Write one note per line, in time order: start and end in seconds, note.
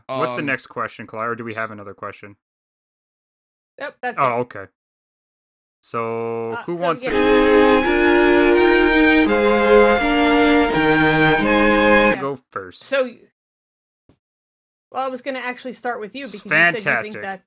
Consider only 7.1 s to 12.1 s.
7.10 7.84 C4
7.10 7.82 D#4
7.10 7.82 G#4
7.10 8.55 G#5
7.83 8.56 D4
7.83 8.92 F4
7.83 9.27 A#4
8.55 9.25 D#4
8.55 9.27 G5
8.92 9.25 D#4
9.25 9.97 G#3
9.25 9.97 G#4
9.25 10.00 C5
9.25 10.72 F5
9.97 10.70 A#3
9.97 10.68 D4
9.97 11.42 A#4
10.68 12.13 D#4
10.68 11.44 G5
10.75 11.39 D#3
11.39 12.11 G#3
11.39 12.14 C5
11.39 12.14 G#5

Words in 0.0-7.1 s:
that. What's the Um, next question, Clyde? Or do we have another question? Yep, that's Oh, okay. So Uh, who so, wants yeah.